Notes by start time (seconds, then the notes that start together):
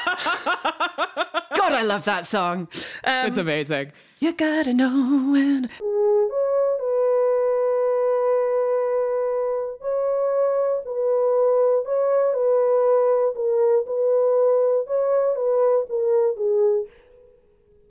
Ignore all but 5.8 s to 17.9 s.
5.80 G#4
6.29 C#5
6.79 B4
9.80 C#5
10.85 B4
11.85 C#5
12.33 B4
13.35 A#4
13.86 B4
14.86 C#5
15.35 B4
15.89 A#4
16.36 G#4